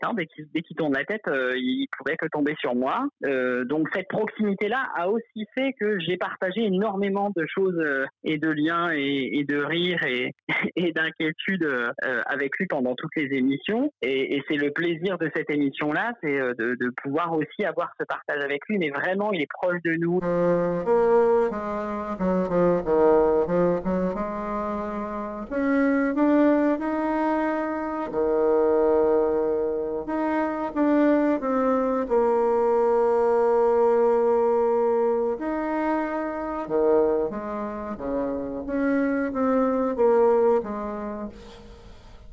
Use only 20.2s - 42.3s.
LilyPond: \new Staff \with { instrumentName = "bassoon" } { \time 4/4 \tempo 4 = 91 f4 ais4 gis4 fis8 f8 | dis4 f8 fis8 gis2 | cis'4 d'4 dis'2 | dis2. dis'4 |
d'4 c'4 ais2~ | ais2. dis'4~ | dis'4 dis4 gis4 cis4 | cis'4 c'4 ais4 gis4 | }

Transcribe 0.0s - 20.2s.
Hein, dès qu'il tourne la tête, euh, il pouvait que tomber sur moi. Euh, donc cette proximité-là a aussi fait que j'ai partagé énormément de choses euh, et de liens et, de rires et, et d'inquiétudes euh, avec lui pendant toutes les émissions. Et, c'est le plaisir de cette émission-là, c'est de, pouvoir aussi avoir ce partage avec lui. Mais vraiment, il est proche de nous.